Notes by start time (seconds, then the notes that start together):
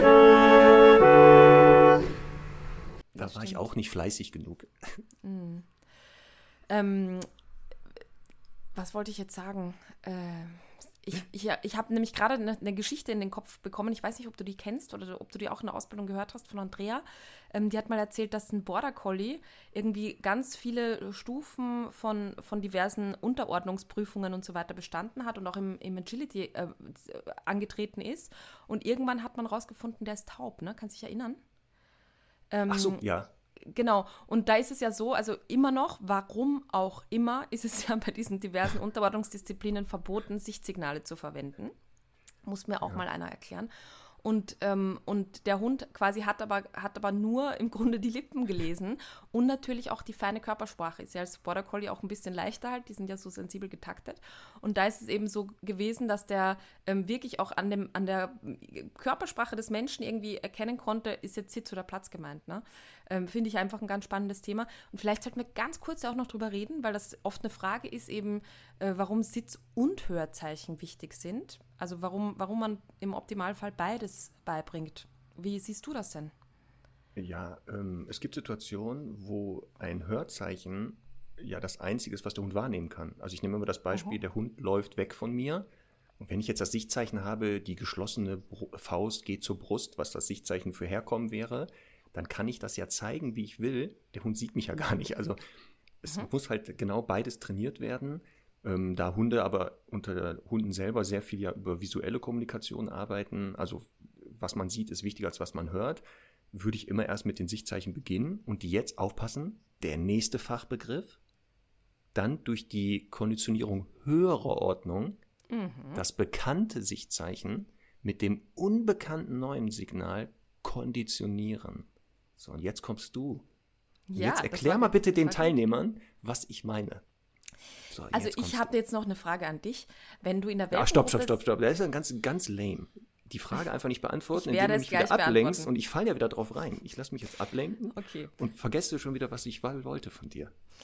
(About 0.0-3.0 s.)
0.00 A3 C#4 A4 C#5
0.99 D3 F#4 B4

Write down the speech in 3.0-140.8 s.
Da war stimmt. ich auch nicht fleißig genug. Mhm. Ähm, was wollte ich jetzt sagen? Äh, ich, ich, ich habe nämlich gerade eine, eine, Geschichte in den Kopf bekommen. Ich weiß nicht, ob du die kennst oder ob du die auch in der Ausbildung gehört hast von Andrea. Ähm, die hat mal erzählt, dass ein Border Collie irgendwie ganz viele Stufen von, von diversen Unterordnungsprüfungen und so weiter bestanden hat und auch im, im Agility äh, angetreten ist. Und irgendwann hat man rausgefunden, der ist taub, ne? Kannst du dich erinnern? Ähm, Ach so, ja. Genau. Und da ist es ja so, also immer noch, warum auch immer, ist es ja bei diesen diversen Unterordnungsdisziplinen verboten, Sichtsignale zu verwenden. Muss mir auch ja. mal einer erklären. Und, ähm, und der Hund quasi hat aber, hat aber nur im Grunde die Lippen gelesen und natürlich auch die feine Körpersprache. Ist ja als Border Collie auch ein bisschen leichter halt, die sind ja so sensibel getaktet. Und da ist es eben so gewesen, dass der ähm, wirklich auch an, dem, an der Körpersprache des Menschen irgendwie erkennen konnte, ist jetzt Sitz oder Platz gemeint. Ne? Ähm, Finde ich einfach ein ganz spannendes Thema. Und vielleicht sollten wir ganz kurz auch noch drüber reden, weil das oft eine Frage ist eben, äh, warum Sitz- und Hörzeichen wichtig sind. Also warum, warum man im Optimalfall beides beibringt. Wie siehst du das denn? Ja, ähm, es gibt Situationen, wo ein Hörzeichen ja das Einzige ist, was der Hund wahrnehmen kann. Also ich nehme immer das Beispiel, mhm. der Hund läuft weg von mir. Und wenn ich jetzt das Sichtzeichen habe, die geschlossene Faust geht zur Brust, was das Sichtzeichen für herkommen wäre, dann kann ich das ja zeigen, wie ich will. Der Hund sieht mich ja gar nicht. Also es mhm. muss halt genau beides trainiert werden. Ähm, da Hunde aber unter Hunden selber sehr viel ja über visuelle Kommunikation arbeiten, also was man sieht, ist wichtiger als was man hört, würde ich immer erst mit den Sichtzeichen beginnen und die jetzt aufpassen, der nächste Fachbegriff, dann durch die Konditionierung höherer Ordnung mhm. das bekannte Sichtzeichen mit dem unbekannten neuen Signal konditionieren. So, und jetzt kommst du. Ja, jetzt erklär mal bitte den. Teilnehmern, was ich meine. So, Also ich habe jetzt noch eine Frage an dich. Wenn du in der du. Ja, stopp, stopp, stopp, stopp. Das ist ja ganz, ganz lame. Die Frage einfach nicht beantworten, indem du mich wieder ablenkst und ich falle ja wieder drauf rein. Ich lasse mich jetzt ablenken Okay. und vergesse schon wieder, was ich wollte von dir.